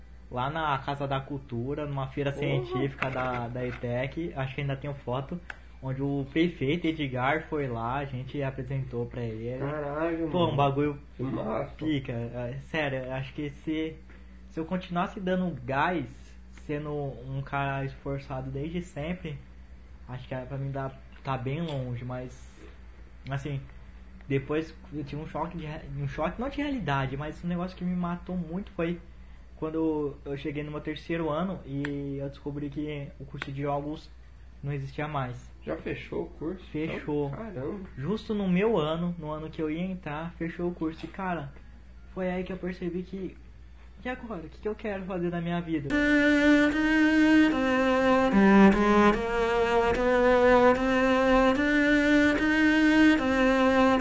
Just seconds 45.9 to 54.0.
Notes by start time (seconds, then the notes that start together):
45.90 D4
46.72 D#4
47.51 C4
48.32 G3
48.73 G#3
49.14 A#3
49.95 B3
50.75 C4
51.55 D4
52.38 D#4
53.18 C4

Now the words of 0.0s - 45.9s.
lá na Casa da Cultura, numa feira científica da, da ETEC, acho que ainda tenho foto, onde o prefeito Edgar foi lá, a gente apresentou pra ele. Caralho, Pô, um bagulho pica. é, Sério, acho que se, se eu continuasse dando gás, sendo um cara esforçado desde sempre, acho que era pra mim dar, tá bem longe, mas assim, depois eu tive um choque de um choque não de realidade, mas um negócio que me matou muito foi quando eu cheguei no meu terceiro ano e eu descobri que o curso de jogos não existia mais. Já fechou o curso? Fechou. Então, caramba. Justo no meu ano, no ano que eu ia entrar, fechou o curso. E cara, foi aí que eu percebi que. E agora? O que, que eu quero fazer na minha vida?